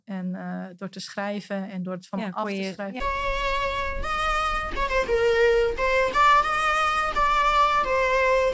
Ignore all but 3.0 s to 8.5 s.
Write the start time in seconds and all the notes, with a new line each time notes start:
3.00 C#5
4.03 D#5
4.76 C#5
4.89 C5
5.07 A#4
5.77 C5
6.13 D5
6.43 D#5
7.15 D5
7.84 C5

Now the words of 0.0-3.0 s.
En uh, door te schrijven en door het van me af te schrijven.